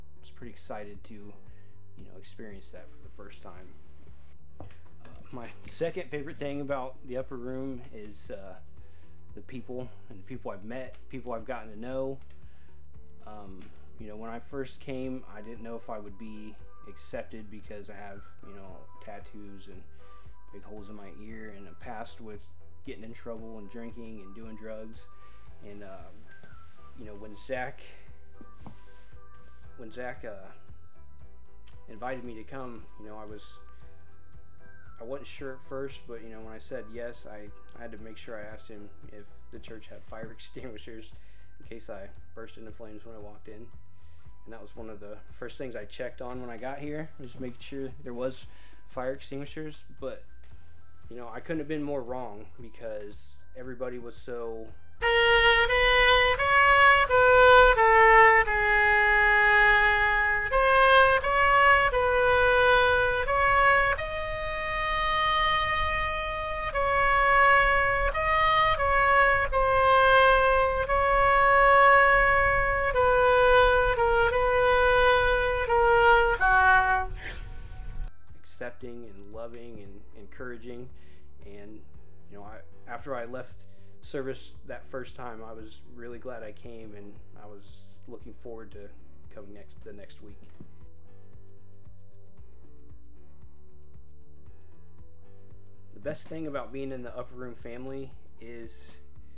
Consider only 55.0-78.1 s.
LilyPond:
\new Staff \with { instrumentName = "oboe" } { \time 4/4 \tempo 4 = 87 ais'4 b'4 cis''4 b'4 | a'4 gis'2. | c''4 cis''4 b'2 | cis''4 dis''2.~ |
dis''4 cis''2 dis''4 | cis''4 c''2 cis''4~ | cis''2 b'4. ais'8 | b'2 ais'4 fis'4 | }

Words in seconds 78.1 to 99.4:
accepting and loving and encouraging. And you know, I after I left service that first time, I was really glad I came, and I was looking forward to coming next the next week. The best thing about being in the upper room family is,